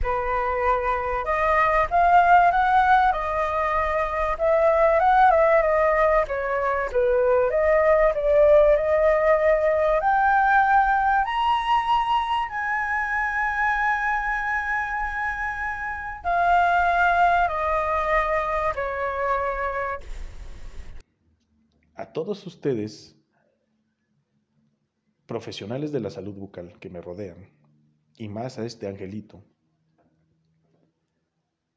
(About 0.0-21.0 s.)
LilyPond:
\new Staff \with { instrumentName = "flute" } { \time 4/4 \tempo 4 = 96 b'2 dis''4 f''4 | fis''4 dis''2 e''4 | fis''8 e''8 dis''4 cis''4 b'4 | dis''4 d''4 dis''2 |
g''2 ais''2 | gis''1~ | gis''2 f''2 | dis''2 cis''2 | }